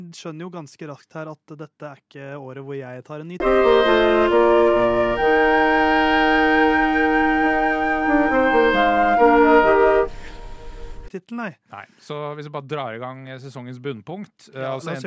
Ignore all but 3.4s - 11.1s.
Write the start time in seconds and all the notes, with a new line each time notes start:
3.40 C4 G4 C5 D#5
3.63 A#3
3.84 A3 F4
4.30 A#3 A#4 D5
4.72 A#2
5.16 D#3 D#4 G5
7.41 D#4
8.07 D4
8.29 C4 C5
8.51 A#3
8.72 G#3 F5
9.17 A#3 D4 A#4
9.42 D#5
9.63 D#3 G4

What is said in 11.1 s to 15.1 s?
tittel, nei. Nei, Så hvis vi bare drar i gang sesongens bunnpunkt eh, Ja, altså la oss